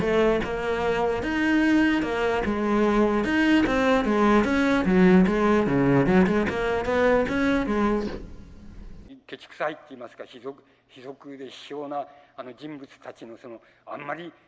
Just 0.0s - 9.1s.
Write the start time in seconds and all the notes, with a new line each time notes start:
0.00 A3
0.44 A#3
1.22 D#4
2.02 A#3
2.45 G#3
3.24 D#4
3.66 C4
4.04 G#3
4.44 C#4
4.85 F#3
5.26 G#3
5.66 C#3
6.06 F#3
6.26 G#3
6.49 A#3
6.85 B3
7.28 C#4
7.66 G#3